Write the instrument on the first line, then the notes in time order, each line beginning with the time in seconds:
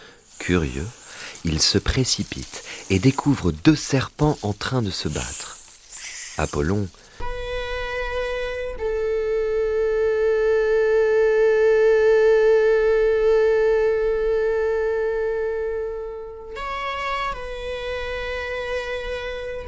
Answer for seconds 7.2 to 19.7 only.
viola
7.20 B4
8.78 A4
16.55 C#5
17.33 B4